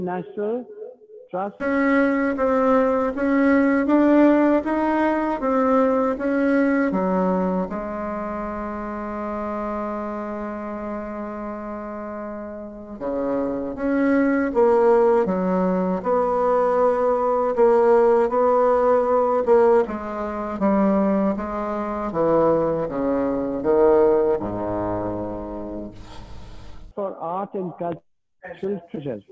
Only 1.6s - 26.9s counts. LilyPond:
\new Staff \with { instrumentName = "bassoon" } { \time 4/4 \tempo 4 = 79 cis'4 c'4 cis'4 d'4 | dis'4 c'4 cis'4 fis4 | gis1~ | gis2. cis4 |
cis'4 ais4 fis4 b4~ | b4 ais4 b4. ais8 | gis4 g4 gis4 e4 | cis4 dis4 gis,2 | }